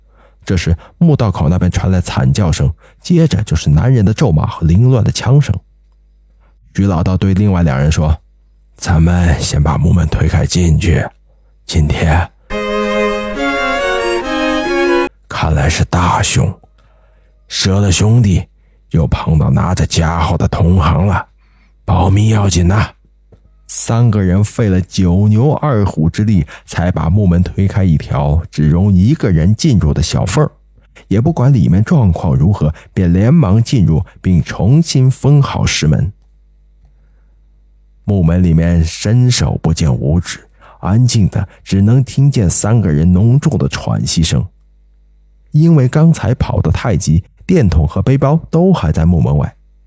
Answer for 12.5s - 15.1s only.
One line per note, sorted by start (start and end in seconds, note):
12.50 13.35 G#3
12.50 13.78 G#4
12.50 13.35 C5
12.50 13.37 D#5
13.35 13.56 C#4
13.35 14.22 C#5
13.35 13.80 F5
13.58 13.79 C4
13.79 14.20 A#3
13.79 14.01 F#4
13.79 13.99 F#5
13.99 14.23 F4
13.99 14.21 A#5
14.20 14.63 C4
14.20 14.64 D#4
14.20 14.66 D#5
14.20 15.07 G#5
14.64 15.07 C#4
14.64 15.07 F4
14.64 14.86 C#5
14.86 15.07 B4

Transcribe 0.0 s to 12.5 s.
这时，墓道口那边传来惨叫声，接着就是男人的咒骂和凌乱的枪声。徐老道对另外两人说：“咱们先把木门推开进去。今天